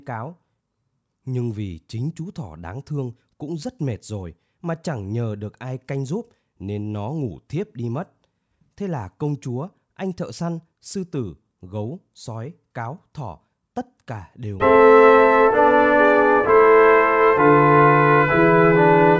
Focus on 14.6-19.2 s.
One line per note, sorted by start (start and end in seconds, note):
14.60 15.52 A3
14.60 15.52 C4
14.60 15.97 A4
14.60 15.52 E5
15.52 16.44 B3
15.52 16.44 D4
15.52 16.47 D5
15.97 16.43 G#4
16.43 17.36 A3
16.43 17.37 E4
16.43 18.28 A4
16.43 17.38 C5
17.36 18.29 D3
17.36 18.28 F4
17.36 19.19 B4
18.28 19.19 E3
18.28 18.74 E4
18.28 19.19 G#4
18.75 19.19 D4